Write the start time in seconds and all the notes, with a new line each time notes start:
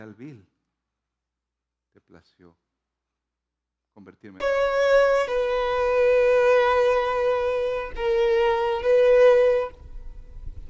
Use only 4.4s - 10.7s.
4.40 C#5
5.27 B4
7.96 A#4
8.82 B4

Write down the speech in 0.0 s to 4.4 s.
al vil. Te plació convertirme